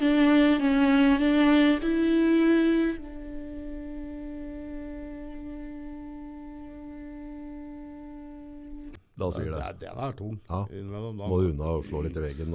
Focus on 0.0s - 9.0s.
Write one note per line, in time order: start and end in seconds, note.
0.00 0.59 D4
0.60 1.19 C#4
1.19 1.78 D4
1.82 2.98 E4
2.98 8.92 D4